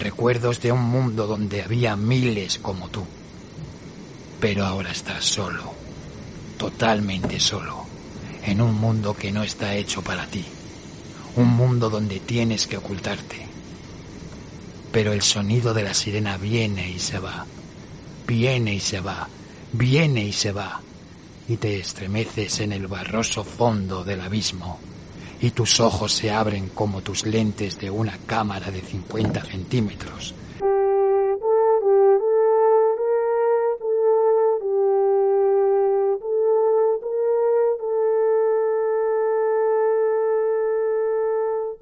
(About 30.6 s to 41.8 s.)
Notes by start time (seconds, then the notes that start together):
30.60 G4
31.41 A4
31.81 G4
32.19 A4
32.97 A#4
33.80 A4
34.60 G4
36.20 A4
37.02 A#4
37.79 A4